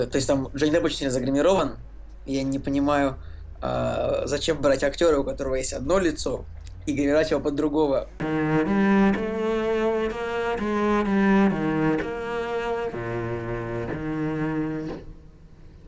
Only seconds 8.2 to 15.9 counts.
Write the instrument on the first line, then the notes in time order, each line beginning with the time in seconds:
cello
8.20 D#3
8.66 G3
9.16 A3
10.10 A#3
10.59 G#3
11.05 G3
11.50 D#3
12.01 A#3
12.92 A#2
13.93 D#3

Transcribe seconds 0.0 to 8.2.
то есть там Джонни Депп очень сильно загримирован, я не понимаю, э, зачем брать актера, у которого есть одно лицо, и гримировать его под другого.